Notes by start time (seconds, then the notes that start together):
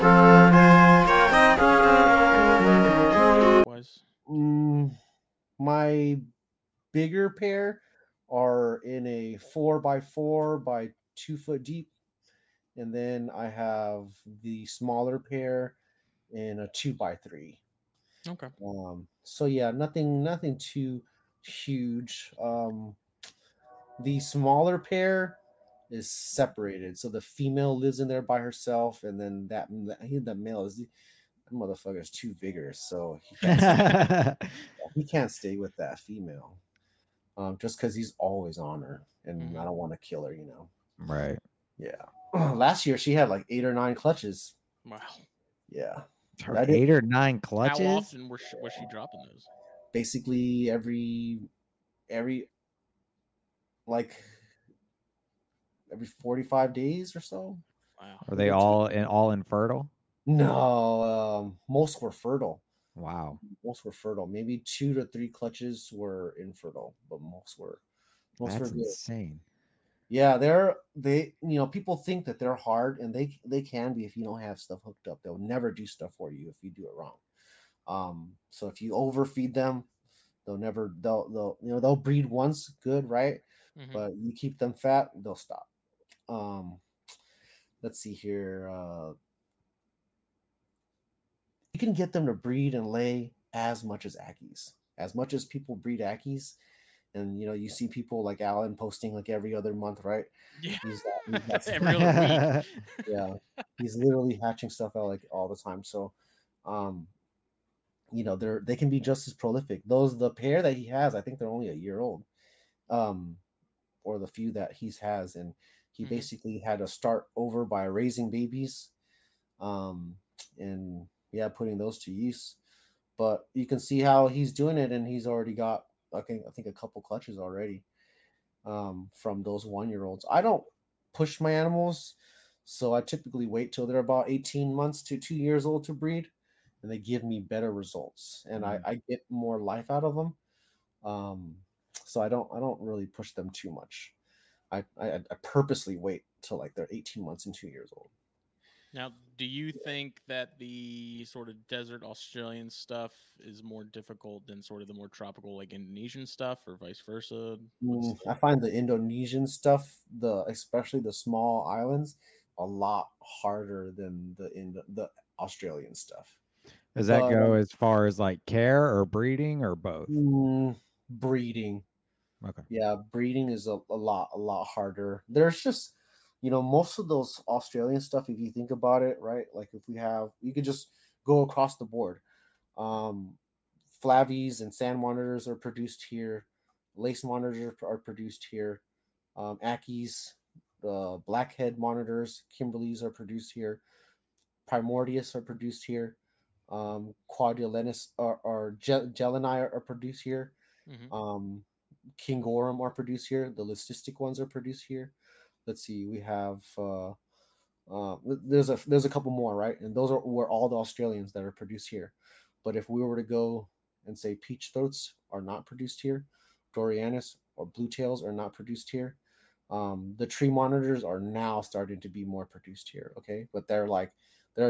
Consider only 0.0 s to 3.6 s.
0.00 F3 C4 A4 F5
0.50 F4 C5 G#5
1.04 A#3 C#5 G5
1.30 C4 D#4 D#5
1.56 C#4 G#4 F5
1.83 C4
2.07 A#3 A#4
2.36 G#3
2.59 F#3 D#5
2.87 D#3
3.11 G#3 C4 G#4
3.41 F#4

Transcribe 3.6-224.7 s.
wise? Mm, my bigger pair are in a four by four by two foot deep, and then I have the smaller pair in a two by three. Okay. Um, so yeah, nothing, nothing too huge. Um, the smaller pair is separated, so the female lives in there by herself, and then that the male is. That motherfucker is too vigorous, so he can't he can't stay with that female um, just because he's always on her and Mhm. i don't want to kill her you know right. yeah last year she had like eight or nine clutches Wow. yeah Her That is- eight or nine clutches. How often was she, was she dropping those? basically every every like every 45 days or so Wow. Are they all in all infertile? No um, most were fertile Wow. most were fertile maybe two to three clutches were infertile but most were most That's were good insane. Yeah, they're they you know people think that they're hard and they they can be if you don't have stuff hooked up. They'll never do stuff for you if you do it wrong. Um, so if you overfeed them, they'll never they'll they'll you know they'll breed once good right, Mhm. but you keep them fat, they'll stop. Um, let's see here. Uh, you can get them to breed and lay as much as Ackies, as much as people breed Ackies. And you know, you see people like Alan posting like every other month, right? Yeah. He's, uh, he's got some- Every week. yeah he's literally hatching stuff out like all the time so um you know they're they can be just as prolific those the pair that he has i think they're only a year old um or the few that he's has and he Mhm. basically had to start over by raising babies um and yeah putting those to use but you can see how he's doing it and he's already got i think i think a couple clutches already um from those one year olds i don't push my animals so I typically wait till they're about 18 months to two years old to breed, and they give me better results, and I, I get more life out of them. Um, so I don't I don't really push them too much. I, I I purposely wait till like they're 18 months and two years old. Now, do you think that the sort of desert Australian stuff is more difficult than sort of the more tropical, like Indonesian stuff, or vice versa? Mm, I find the Indonesian stuff, the especially the small islands, a lot harder than the in the Australian stuff. Does that But- go as far as like care or breeding or both? Mm, breeding. Okay. Yeah, breeding is a, a lot a lot harder. There's just you know most of those Australian stuff. If you think about it, right? Like if we have, you could just go across the board. Um, Flavies and sand monitors are produced here. Lace monitors are produced here. Um, Ackies, uh, blackhead monitors, Kimberleys are produced here. Primordius are produced here. Um, Caudolineatus or, or Gel- Gilleni are, are produced here. Mhm. Um, Kingorum are produced here. The leucistic ones are produced here. Let's see, we have uh, uh, there's a there's a couple more, right? And those are were all the Australians that are produced here. But if we were to go and say peach throats are not produced here, Doreanus or blue tails are not produced here. Um, the tree monitors are now starting to be more produced here. Okay, but they're like they're